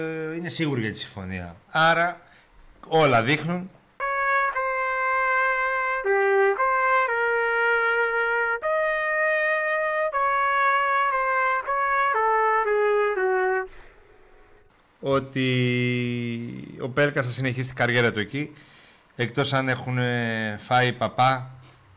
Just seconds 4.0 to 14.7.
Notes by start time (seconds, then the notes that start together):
4.00 C#5
4.54 C5
6.04 G4
6.57 C5
7.08 A#4
8.62 D#5
10.12 C#5
11.11 C5
11.66 C#5
12.14 A4
12.65 G#4
13.16 F#4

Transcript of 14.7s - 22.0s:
ότι ο Πέλκας θα συνεχίσει την καριέρα του εκεί εκτός αν έχουν ε, φάει παπά